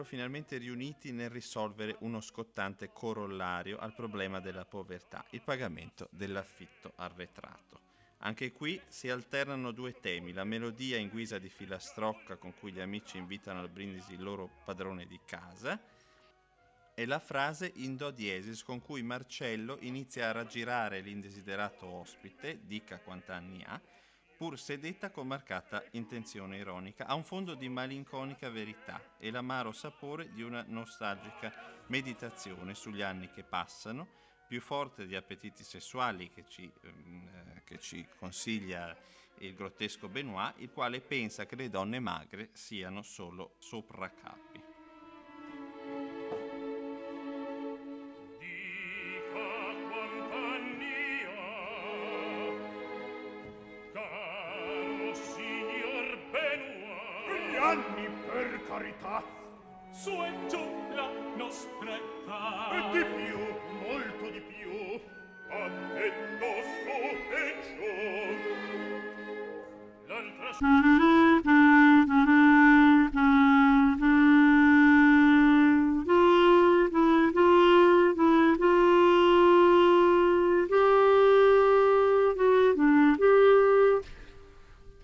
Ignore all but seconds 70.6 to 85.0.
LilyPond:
\new Staff \with { instrumentName = "clarinet" } { \time 4/4 \tempo 4 = 143 cis'8 d'8 e'4 d'4. cis'8 | d'2 cis'2 | d'1~ | d'4 f'2 e'4 |
f'2 e'4 f'4~ | f'1 | g'1 | fis'4 d'4 g'2 | }